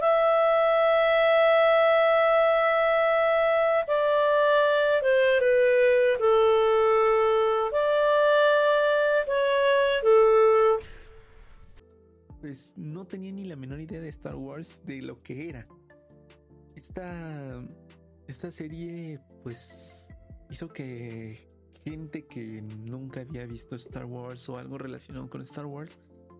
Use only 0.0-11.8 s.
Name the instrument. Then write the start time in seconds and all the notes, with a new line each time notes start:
clarinet
0.00 E5
3.87 D5
5.01 C5
5.40 B4
6.19 A4
7.71 D5
9.26 C#5
10.02 A4